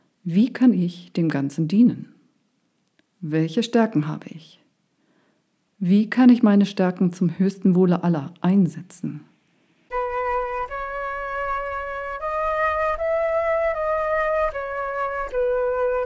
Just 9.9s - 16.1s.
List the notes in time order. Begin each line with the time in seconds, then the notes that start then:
9.90 B4
10.69 C#5
12.19 D#5
12.97 E5
13.74 D#5
14.52 C#5
15.32 B4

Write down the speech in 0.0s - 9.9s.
wie kann ich dem Ganzen dienen? Welche Stärken habe ich? Wie kann ich meine Stärken zum höchsten Wohle aller einsetzen?